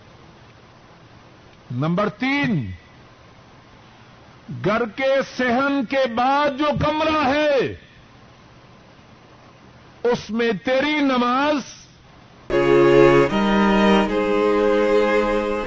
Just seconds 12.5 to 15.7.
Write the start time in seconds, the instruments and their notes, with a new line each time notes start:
12.50 cello C#3, viola F4, violin G#4 C#5
13.27 cello G3, viola D#4, violin A#4 D#5
14.05 cello G#3, violin G#4 C5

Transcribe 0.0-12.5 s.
نمبر تین، گھر کے سہن کے بعد جو کمرہ ہے، اس میں تیری نماز،